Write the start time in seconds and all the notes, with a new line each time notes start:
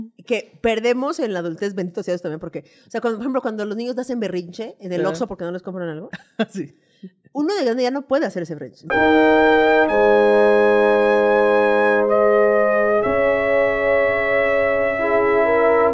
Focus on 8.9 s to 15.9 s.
8.90 D#4 A#4 G5
9.87 G#3 C5 G#5
12.08 G#4 D#5
13.02 C#4 C#5 E5
14.98 E4 G#4
15.45 A#4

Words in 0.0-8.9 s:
que perdemos en la adultez, bendito sea Dios también, porque, o sea, cuando, por ejemplo, cuando los niños hacen berrinche en el Ajá. Oxxo porque no les compran algo, Sí. uno de grande ya no puede hacer ese berrinche.